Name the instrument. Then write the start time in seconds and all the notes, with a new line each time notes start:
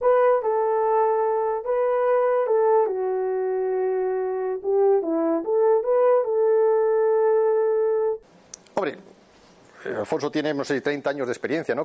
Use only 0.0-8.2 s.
horn
0.01 B4
0.42 A4
1.65 B4
2.46 A4
2.86 F#4
4.62 G4
5.02 E4
5.44 A4
5.83 B4
6.24 A4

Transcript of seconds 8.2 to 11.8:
hombre, Alfonso tiene, no sé, 30 años de experiencia, ¿no?